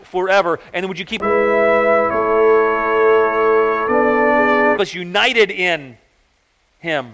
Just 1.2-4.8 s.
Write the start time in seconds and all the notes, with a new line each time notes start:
1.20 G#3 E4 B4 E5
2.09 A3 A4 C#5
3.88 B3 D4 D5
4.35 G#4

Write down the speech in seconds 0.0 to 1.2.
forever? And would you keep